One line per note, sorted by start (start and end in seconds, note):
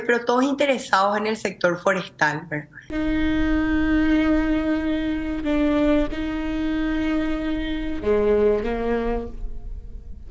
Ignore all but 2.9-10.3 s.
2.90 5.44 D#4
5.44 6.07 D4
6.11 8.02 D#4
8.02 8.63 G#3
8.63 9.27 A#3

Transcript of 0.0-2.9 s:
pero todos interesados en el sector forestal,